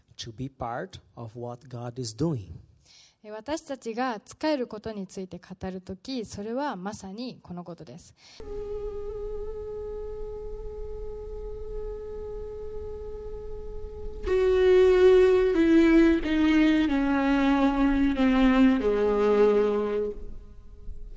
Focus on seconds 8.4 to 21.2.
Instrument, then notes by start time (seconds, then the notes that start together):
viola
8.40 G#4
14.27 F#4
15.54 E4
16.24 D#4
16.88 C#4
18.15 C4
18.80 G#3